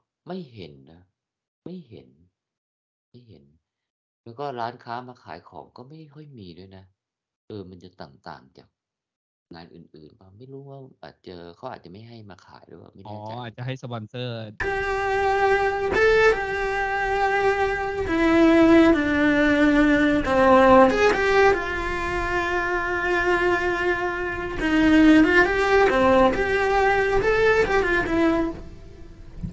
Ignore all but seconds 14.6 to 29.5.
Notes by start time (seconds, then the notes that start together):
14.61 G4
15.94 A4
16.32 G4
18.07 E4
18.93 D4
20.25 C4
20.90 G#4
21.13 G4
21.53 F4
24.60 D#4
25.23 F4
25.45 G4
25.89 C4
26.34 G4
27.21 A4
27.65 G4
27.83 F4
28.06 E4